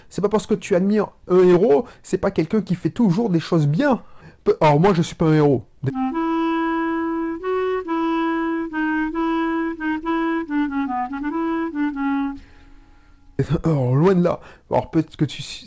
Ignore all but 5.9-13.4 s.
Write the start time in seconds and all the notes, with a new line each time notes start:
5.90 C4
6.11 E4
7.39 F#4
7.85 E4
8.69 D#4
9.11 E4
9.76 D#4
10.02 E4
10.46 D4
10.67 C#4
10.86 B3
11.09 C#4
11.21 D4
11.30 E4
11.71 D4
11.91 C#4